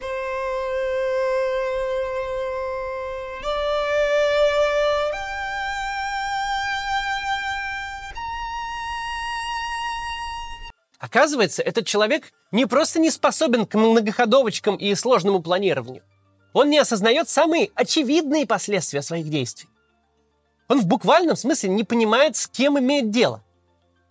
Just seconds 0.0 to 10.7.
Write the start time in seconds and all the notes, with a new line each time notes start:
0.01 C5
3.42 D5
5.12 G5
8.15 A#5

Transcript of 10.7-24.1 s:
Оказывается, этот человек не просто не способен к многоходовочкам и сложному планированию. Он не осознает самые очевидные последствия своих действий. Он в буквальном смысле не понимает, с кем имеет дело.